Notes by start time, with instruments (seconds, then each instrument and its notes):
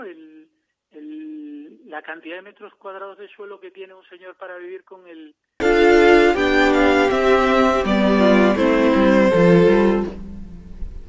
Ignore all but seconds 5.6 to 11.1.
5.60 cello D4, viola F4, violin A4 F5
6.33 cello B3, viola D4, violin G4 G5
6.73 violin F5
7.08 viola C4, cello C4, violin E5
7.84 cello G3, viola B3, violin D5
8.18 violin F4
8.54 cello A3, viola C4, violin E4 C5
8.95 cello G3
9.29 cello F3, viola F4, violin A4
9.66 cello G3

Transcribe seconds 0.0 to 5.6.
El, la cantidad de metros cuadrados de suelo que tiene un señor para vivir con el